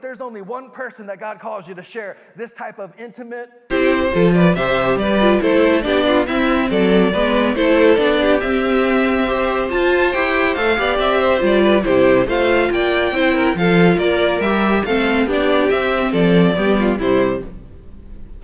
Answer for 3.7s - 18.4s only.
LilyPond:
<<
  \new Staff \with { instrumentName = "violin" } { \time 4/4 \tempo 4 = 140 c''4. d''8 e''4 d''4 | c''4 d''4 e''4 d''4~ | d''4 c''4 d''4 e''4~ | e''2 a''4 g''4 |
f''4 e''4 d''4 c''4 | f''4 g''2 f''4 | d''4 e''4 f''4 d''4 | e''4 d''2 c''4 | }
  \new Staff \with { instrumentName = "violin" } { \time 4/4 g'4 a'8 b'8 c''4 b'4 | a'4 g'8 f'8 e'4 a'4 | b'4 a'4. g'4.~ | g'4 c''2.~ |
c''8 d''4 c''4 b'8 g'4 | c''4 d''4 c''8 ais'8 a'4 | ais'2 a'4 g'4~ | g'4 a'4 g'8 f'8 e'4 | }
  \new Staff \with { instrumentName = "viola" } { \time 4/4 e'4 f'4 g'4. f'8 | e'4 d'4 c'2 | b4 e'4 d'4 c'4~ | c'4 g'4 f'4 g'4 |
a'8 g'4. f'4 e'4 | f'2 e'4 f'4~ | f'4 g'4 c'4 d'4 | c'2 b4 g4 | }
  \new Staff \with { instrumentName = "cello" } { \time 4/4 c'4 f4 c4 g4 | a4 b4 c'4 fis4 | gis4 a4 b4 c'4~ | c'2 f'4 e'4 |
a8 b8 c'4 g4 c4 | a4 ais4 c'4 f4 | ais4 g4 a4 b4 | c'4 f4 g4 c4 | }
>>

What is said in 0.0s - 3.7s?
there's only one person that God calls you to share this type of intimate